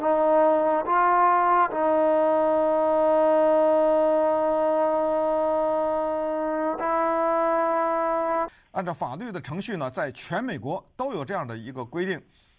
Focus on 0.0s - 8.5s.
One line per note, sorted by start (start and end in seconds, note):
0.00 0.85 D#4
0.85 1.70 F4
1.71 6.78 D#4
6.79 8.48 E4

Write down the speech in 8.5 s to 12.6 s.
按照法律的程序呢，在全美国都有这样的一个规定，